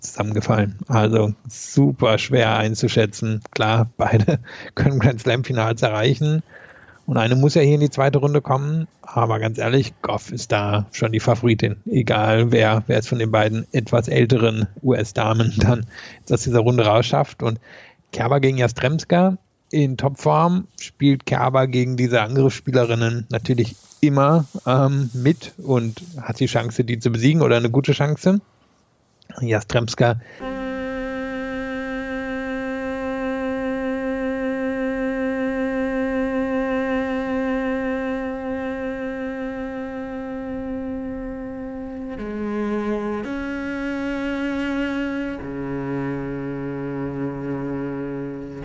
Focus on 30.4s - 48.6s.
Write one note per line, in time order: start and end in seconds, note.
30.40 42.17 C4
42.17 43.24 G#3
43.24 45.38 C#4
45.41 48.63 C#3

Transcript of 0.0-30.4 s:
zusammengefallen. Also super schwer einzuschätzen. Klar, beide können Grand Slam Finals erreichen und eine muss ja hier in die zweite Runde kommen, aber ganz ehrlich, Goff ist da schon die Favoritin. Egal wer, wer es von den beiden etwas älteren US-Damen dann aus dieser Runde rausschafft und Kerber gegen Jastremska in Topform spielt Kerber gegen diese Angriffsspielerinnen natürlich immer ähm, mit und hat die Chance, die zu besiegen oder eine gute Chance. Jastremska